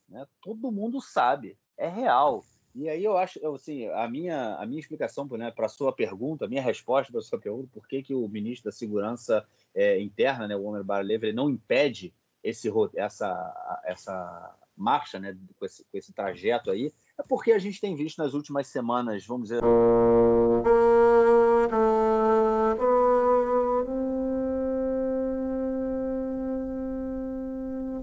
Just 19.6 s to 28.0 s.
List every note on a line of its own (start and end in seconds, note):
19.60 20.63 A#2
20.63 21.69 A#3
21.70 22.75 A3
22.78 23.83 B3
23.83 28.02 C4